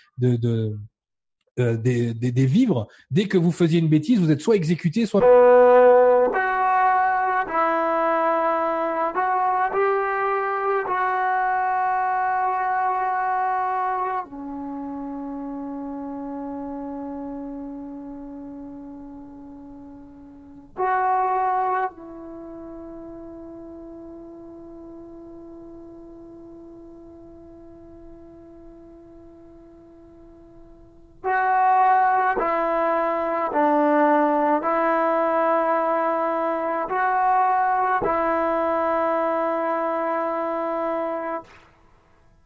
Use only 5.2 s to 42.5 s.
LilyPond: \new Staff \with { instrumentName = "trombone" } { \time 4/4 \tempo 4 = 53 b4 fis'4 e'4. fis'8 | g'4 fis'2. | cis'1~ | cis'4.~ cis'16 fis'4 e'4~ e'16~ |
e'1~ | e'2. fis'4 | e'4 d'4 e'2 | fis'4 e'2. | }